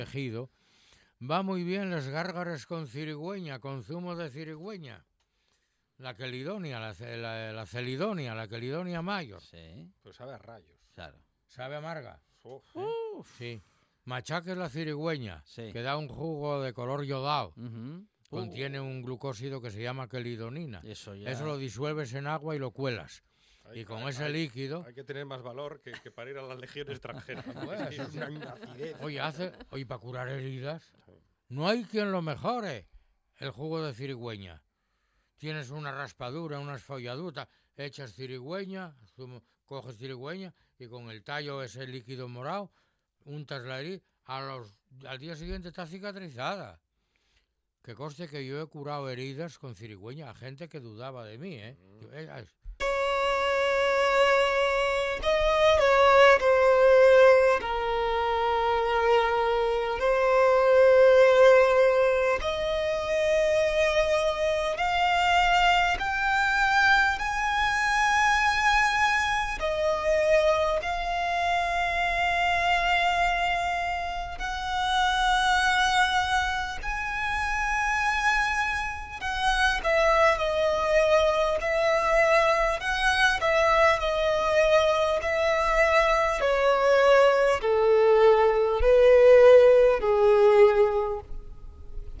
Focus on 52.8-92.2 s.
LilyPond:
\new Staff \with { instrumentName = "violin" } { \time 4/4 \tempo 4 = 50 cis''2 dis''8 cis''8 c''4 | ais'2 c''2 | dis''2 f''4 g''4 | gis''2 dis''4 f''4~ |
f''2 fis''2 | gis''2 fis''8 e''8 dis''4 | e''4 fis''8 e''8 dis''4 e''4 | cis''4 a'4 b'4 gis'4 | }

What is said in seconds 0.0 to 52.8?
tejido. Va muy bien las gárgaras con cirigüeña, con zumo de cirigüeña. La quelidonia, la, la, la celidonia, la quelidonia mayor. Sí, Pues sabe a rayos. claro. ¿Sabe amarga? Uf, Sí. Machaques la cirigüeña, Sí. que da un jugo de color yodado. Contiene un glucósido que se llama quelidonina. Eso ya. Eso lo disuelves en agua y lo cuelas. Hay- y con hay- ese hay- líquido, Hay que tener más valor que, que para ir a la legión extranjera. Bueno, Sí, es una, una acidez. oye, hace, oye, para curar heridas, no hay quien lo mejore. El jugo de cirigüeña. Tienes una raspadura, una esfolladuta, echas cirigüeña, coges cirigüeña y con el tallo ese líquido morado, untas la herida, a los, al día siguiente está cicatrizada. Que conste que yo he curado heridas con cirigüeña a gente que dudaba de mí, ¿eh? Yo, "Eh, ay,